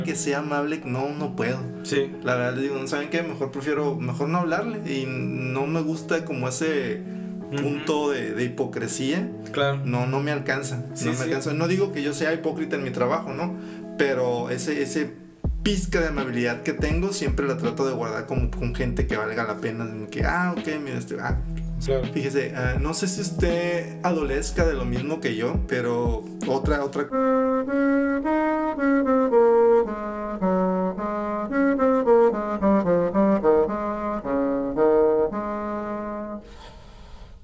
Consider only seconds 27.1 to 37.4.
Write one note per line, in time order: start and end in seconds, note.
27.10 27.65 C4
27.66 28.21 C#4
28.24 28.76 D#4
28.76 29.04 C#4
29.04 29.30 C4
29.30 29.84 A#3
29.84 30.39 G#3
30.40 30.94 F#3
30.96 31.49 G#3
31.49 31.76 C#4
31.77 32.04 C4
32.04 32.31 A#3
32.31 32.58 G#3
32.60 32.83 G3
32.83 33.10 F3
33.12 33.40 G3
33.41 33.67 D#3
33.67 34.21 G#3
34.23 34.75 C#3
34.75 35.29 D#3
35.31 36.40 G#3